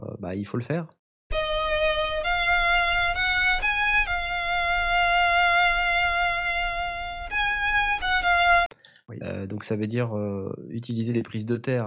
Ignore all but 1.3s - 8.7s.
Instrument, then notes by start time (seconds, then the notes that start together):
violin
1.31 D#5
2.23 F5
3.14 F#5
3.62 G#5
4.06 F5
7.30 G#5
8.01 F#5
8.22 F5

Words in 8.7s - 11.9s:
Oui. Donc ça veut dire utiliser des prises de terre.